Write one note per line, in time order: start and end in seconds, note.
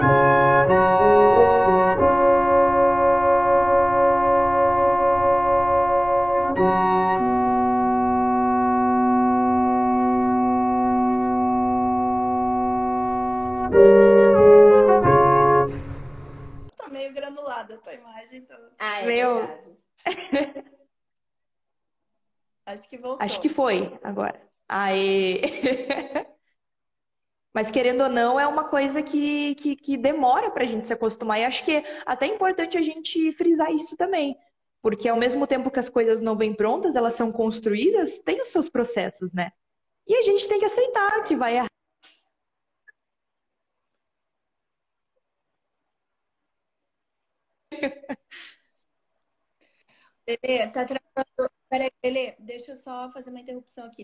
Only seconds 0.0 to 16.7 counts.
0.00 0.67 C#3
0.00 0.65 F4
0.00 7.22 C#5
0.00 0.66 G#5
0.67 0.99 F#3
0.67 1.97 F#4
0.67 1.99 A#5
0.99 1.31 G#3
1.35 1.64 A#3
1.64 1.97 F#3
1.99 6.56 C#4
1.99 6.55 F4
1.99 6.55 G#5
6.55 7.18 F#3
6.55 13.71 F#4
6.55 7.18 A#5
7.18 13.70 B3
7.18 13.74 B4
7.18 15.01 D#5
13.71 14.37 G3
13.71 14.35 A#4
13.71 14.70 C#5
14.35 15.02 G#3
14.35 14.84 G#4
14.70 15.02 C5
14.87 15.02 F#4
15.02 15.69 C#3
15.02 15.67 F4
15.02 15.69 G#4
15.02 15.69 C#5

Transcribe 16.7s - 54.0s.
Tá meio granulada a tua imagem. Então... Ah, é Meu... Acho que voltou. Acho que foi agora. Aê! Mas querendo ou não, é uma coisa que, que, que demora para a gente se acostumar. E acho que é até importante a gente frisar isso também. Porque ao mesmo tempo que as coisas não vêm prontas, elas são construídas, tem os seus processos, né? E a gente tem que aceitar que vai errar. Lelê, tá travando, Peraí, Lelê, deixa eu só fazer uma interrupção aqui.